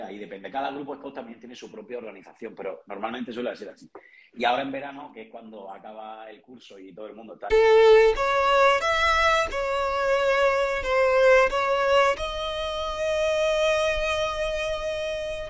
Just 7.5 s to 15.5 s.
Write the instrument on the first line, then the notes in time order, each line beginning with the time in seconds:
violin
7.50 A4
8.15 C#5
8.80 E5
9.51 C#5
10.83 C5
11.49 C#5
12.17 D#5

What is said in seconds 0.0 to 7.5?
Ahí depende. Cada grupo Scout también tiene su propia organización, pero normalmente suele ser así. Y ahora en verano, que es cuando acaba el curso y todo el mundo está